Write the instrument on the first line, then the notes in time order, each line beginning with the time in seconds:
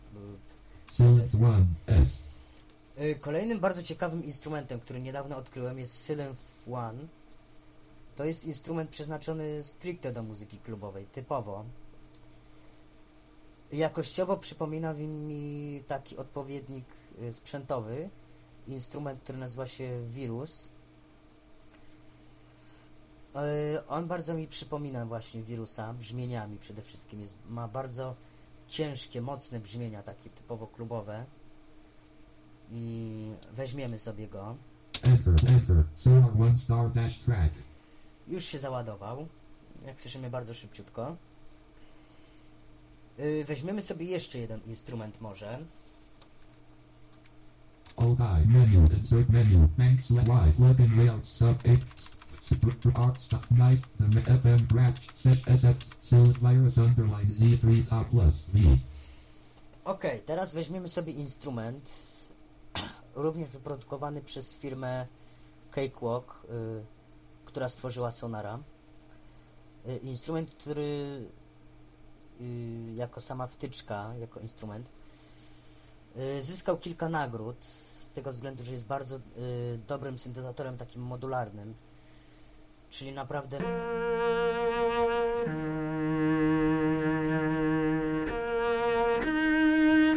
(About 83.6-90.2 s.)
cello
83.60 A#3
85.45 D#3
88.28 A#3
89.23 D#4